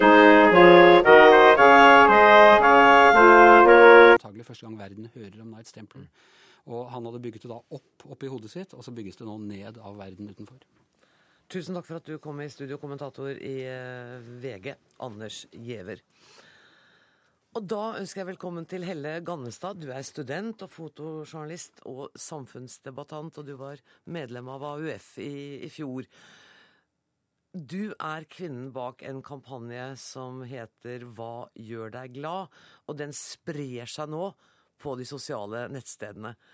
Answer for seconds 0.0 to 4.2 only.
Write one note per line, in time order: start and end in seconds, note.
0.00 0.50 G#3
0.00 0.52 D#4
0.00 1.04 G#4
0.00 0.50 C5
0.50 1.02 F3
0.50 1.02 F4
0.50 1.04 C#5
1.02 1.57 D#3
1.02 1.54 F#4
1.02 1.30 A#4
1.02 1.56 D#5
1.31 1.56 C5
1.56 2.08 C#3
1.56 3.14 G#4
1.56 2.07 C#5
1.56 2.09 F5
2.07 2.58 G#3
2.07 2.60 C5
2.07 2.61 D#5
2.58 3.10 C#3
2.58 3.13 C#5
2.58 3.65 F5
3.12 3.63 A3
3.12 4.17 F4
3.12 3.67 C5
3.63 4.15 A#3
3.63 4.17 A#4
3.63 4.17 C#5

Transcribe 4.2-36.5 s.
antagelig første gang verden hører om Knights Templer. Og han hadde bygget det da opp oppi hodet sitt, og så bygges det nå ned av verden utenfor. Tusen takk for at du kom i studio, kommentator i eh, VG, Anders Giæver. Og da ønsker jeg velkommen til Helle Gannestad. Du er student og fotojournalist og samfunnsdebattant, og du var medlem av AUF i, i fjor. Du er kvinnen bak en kampanje som heter Hva gjør deg glad? Og den sprer seg nå på de sosiale nettstedene.